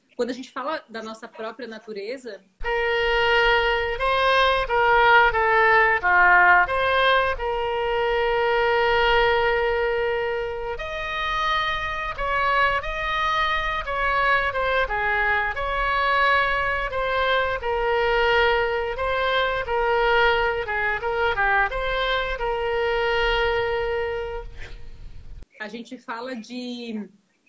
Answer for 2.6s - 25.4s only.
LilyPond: \new Staff \with { instrumentName = "oboe" } { \time 4/4 \tempo 4 = 88 ais'2 c''4 ais'4 | a'4 f'4 c''4 ais'4~ | ais'1 | dis''2 cis''4 dis''4~ |
dis''8 cis''4 c''8 gis'4 cis''4~ | cis''4 c''4 ais'2 | c''4 ais'4. gis'8 ais'8 g'8 | c''4 ais'2. | }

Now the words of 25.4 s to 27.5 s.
a gente fala de